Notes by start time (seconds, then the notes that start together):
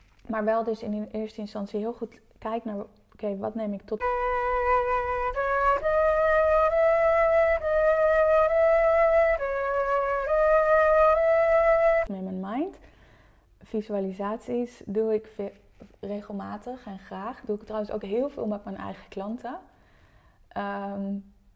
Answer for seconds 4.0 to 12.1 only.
4.00 B4
5.34 C#5
5.81 D#5
6.69 E5
7.59 D#5
8.48 E5
9.38 C#5
10.26 D#5
11.14 E5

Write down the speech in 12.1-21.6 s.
me in mijn mind? Visualisaties doe ik regelmatig en graag. Doe ik trouwens ook heel veel met mijn eigen klanten. Ehm,